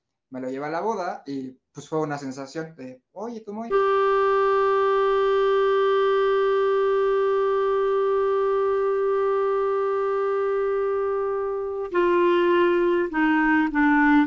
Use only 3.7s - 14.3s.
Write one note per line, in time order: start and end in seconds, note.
3.70 11.90 G4
11.91 13.09 F4
13.10 13.68 D#4
13.71 14.26 D4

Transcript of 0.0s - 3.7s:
Me lo llevé a la boda y pues fue una sensación de, oye, tu moño